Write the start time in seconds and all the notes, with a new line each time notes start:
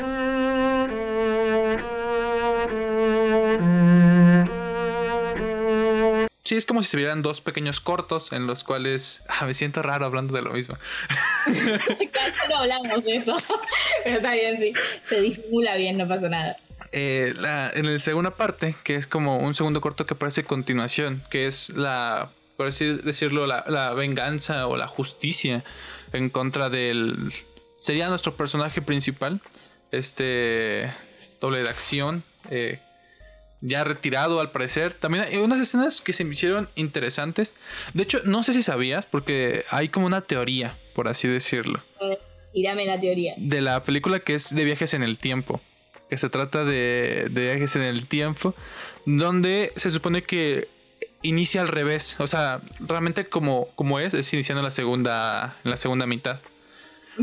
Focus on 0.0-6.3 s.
0.00 C4
0.89 A3
1.79 A#3
2.69 A3
3.58 F3
4.46 A#3
5.38 A3